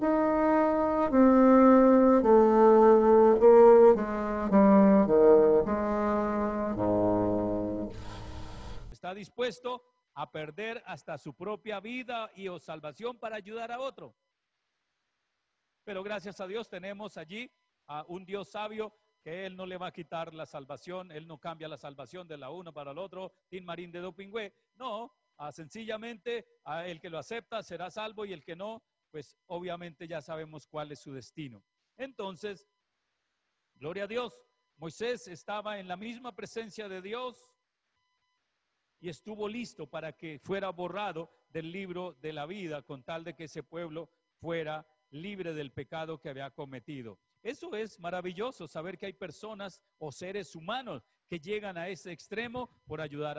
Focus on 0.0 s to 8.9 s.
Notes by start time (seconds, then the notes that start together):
0.00 D#4
1.11 C4
2.22 A3
3.40 A#3
3.95 G#3
4.50 G3
5.06 D#3
5.65 G#3
6.75 G#2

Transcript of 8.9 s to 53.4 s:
está dispuesto a perder hasta su propia vida y o salvación para ayudar a otro. Pero gracias a Dios tenemos allí a un Dios sabio que Él no le va a quitar la salvación, Él no cambia la salvación de la uno para el otro, Tin Marín de Dopingüe. No, sencillamente a el que lo acepta será salvo y el que no, pues obviamente ya sabemos cuál es su destino. Entonces, Gloria a Dios. Moisés estaba en la misma presencia de Dios y estuvo listo para que fuera borrado del libro de la vida con tal de que ese pueblo fuera libre del pecado que había cometido. Eso es maravilloso, saber que hay personas o seres humanos que llegan a ese extremo por ayudar